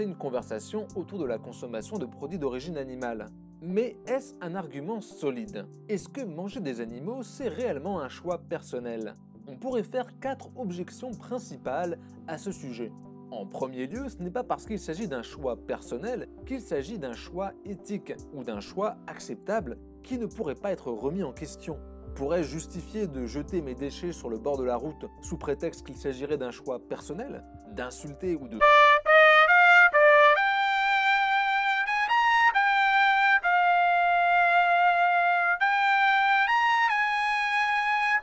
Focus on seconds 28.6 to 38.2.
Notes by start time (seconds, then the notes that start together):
28.60 D5
29.05 D#5
29.47 F5
29.92 D5
30.35 G5
31.86 G#5
32.08 A#5
32.54 G5
33.42 F5
35.60 G5
36.47 A#5
36.89 G#5